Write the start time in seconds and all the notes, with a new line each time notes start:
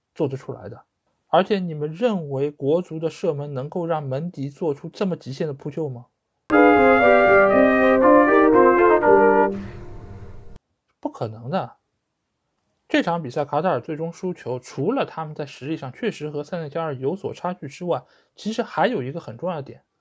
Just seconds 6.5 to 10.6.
6.50 D4 G#4 B4 F5
6.76 C4 C5
6.98 B3 G4 D5
7.26 G3
7.49 C4 D#5
7.79 C5
8.01 D4 F4 D5
8.27 D#4 G4 A#4
8.52 C4 F4 C5
8.77 F4 A4
8.89 D#4
9.00 G3 D4 A#4